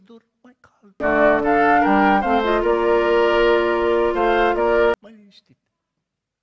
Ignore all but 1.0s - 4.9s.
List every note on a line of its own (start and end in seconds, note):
1.00 1.82 D3
1.00 1.41 A3
1.00 1.42 F#4
1.00 1.41 D5
1.41 2.22 D4
1.41 1.80 A4
1.41 1.84 F5
1.80 2.24 G3
1.80 2.20 A#4
1.80 2.21 G5
2.20 2.62 A3
2.20 2.42 C4
2.20 2.61 C5
2.20 2.42 F5
2.43 4.94 F4
2.43 2.63 D#5
2.61 4.14 A#3
2.61 4.13 A#4
2.61 4.14 D5
4.14 4.54 A3
4.14 4.54 C5
4.14 4.55 F5
4.54 4.94 A#3
4.54 4.94 A#4
4.54 4.94 D5